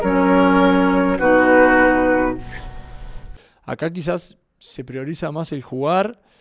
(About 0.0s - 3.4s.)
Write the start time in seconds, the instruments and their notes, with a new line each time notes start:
0.00 bassoon F#3, clarinet C#4, oboe A#4, flute C#5
1.18 bassoon B2, clarinet D#4, oboe F#4, flute B4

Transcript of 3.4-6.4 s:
Acá quizás se prioriza más el jugar